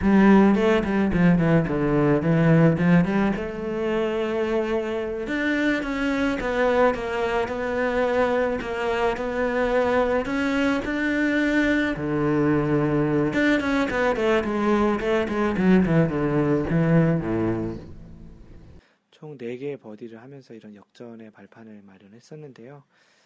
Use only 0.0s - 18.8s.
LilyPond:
\new Staff \with { instrumentName = "cello" } { \time 4/4 \tempo 4 = 108 g4 a8 g8 f8 e8 d4 | e4 f8 g8 a2~ | a4. d'4 cis'4 b8~ | b8 ais4 b2 ais8~ |
ais8 b2 cis'4 d'8~ | d'4. d2~ d8 | d'8 cis'8 b8 a8 gis4 a8 gis8 | fis8 e8 d4 e4 a,4 | }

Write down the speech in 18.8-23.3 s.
총 4개의 버디를 하면서 이런 역전의 발판을 마련했었는데요.